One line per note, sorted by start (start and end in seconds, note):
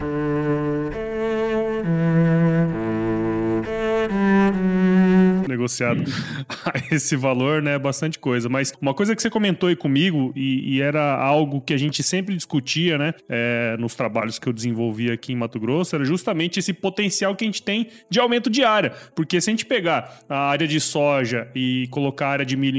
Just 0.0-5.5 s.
0.00 0.91 D3
0.93 1.83 A3
1.83 2.72 E3
2.72 3.63 A2
3.65 4.09 A3
4.09 4.52 G3
4.52 5.43 F#3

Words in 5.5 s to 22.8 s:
negociado a esse valor, né? É bastante coisa. Mas uma coisa que você comentou aí comigo e, e era algo que a gente sempre discutia, né, é, nos trabalhos que eu desenvolvi aqui em Mato Grosso, era justamente esse potencial que a gente tem de aumento de área. Porque se a gente pegar a área de soja e colocar a área de milho